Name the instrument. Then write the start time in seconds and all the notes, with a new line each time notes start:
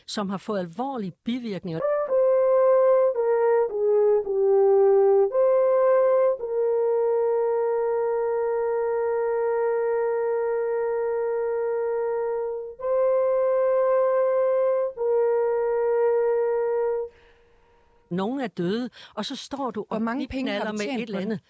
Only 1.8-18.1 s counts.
horn
1.80 D5
2.08 C5
3.14 A#4
3.69 G#4
4.24 G4
5.30 C5
6.39 A#4
12.79 C5
14.96 A#4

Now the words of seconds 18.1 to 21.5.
Nogle er døde, og så står du hvor og mange penge har du med et eller andet.